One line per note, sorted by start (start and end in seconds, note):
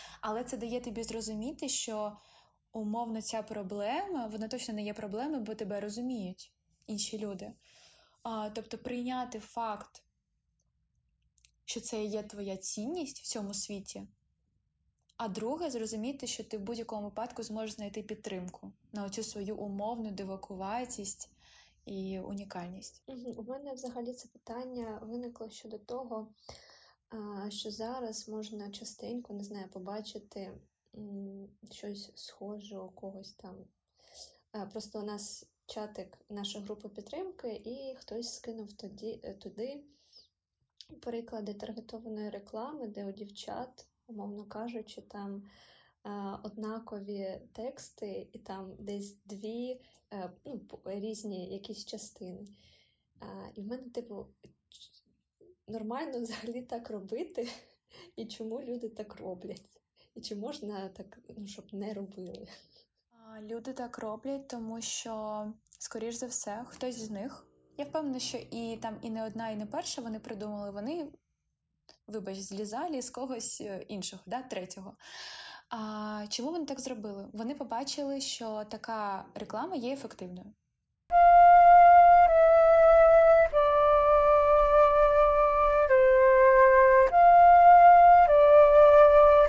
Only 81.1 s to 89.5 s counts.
81.10 82.27 F5
82.27 83.47 E5
83.52 85.88 D5
85.88 87.08 C5
87.10 88.27 F5
88.27 89.47 D5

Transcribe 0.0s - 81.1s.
Але це дає тобі зрозуміти, що умовно ця проблема, вона точно не є проблемою, бо тебе розуміють інші люди. А, Тобто прийняти факт, що це є твоя цінність в цьому світі. А друге, зрозуміти, що ти в будь-якому випадку зможеш знайти підтримку на оцю свою умовну дивакуватість і унікальність. У мене взагалі це питання виникло щодо того, що зараз можна частенько не знаю, побачити щось схоже у когось там. Просто у нас чатик, наша група підтримки, і хтось скинув тоді, е, туди приклади таргетованої реклами, де у дівчат, умовно кажучи, там однакові тексти, і там десь дві е, ну, різні якісь частини. І в мене, типу, нормально взагалі так робити, і чому люди так роблять? І чи можна так, ну, щоб не робили? Люди так роблять, тому що, скоріш за все, хтось з них. Я впевнена, що і там і не одна, і не перша вони придумали, вони, вибач, злізалі з когось е, іншого, да, третього. А чому вони так зробили? Вони побачили, що така реклама є ефективною.